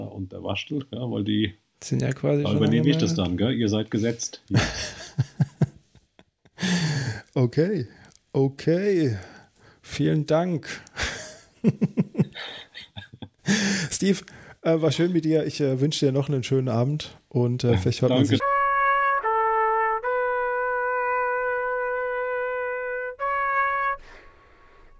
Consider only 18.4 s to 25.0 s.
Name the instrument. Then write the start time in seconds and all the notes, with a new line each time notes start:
trumpet
18.40 C#5
19.23 A4
20.03 B4
23.18 C#5